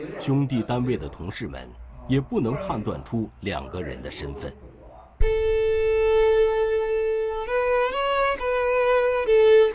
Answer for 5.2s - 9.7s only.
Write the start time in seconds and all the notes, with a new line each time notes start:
5.21 A4
7.47 B4
7.91 C#5
8.39 B4
9.26 A4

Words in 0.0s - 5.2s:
兄弟单位的同事们也不能判断出两个人的身份。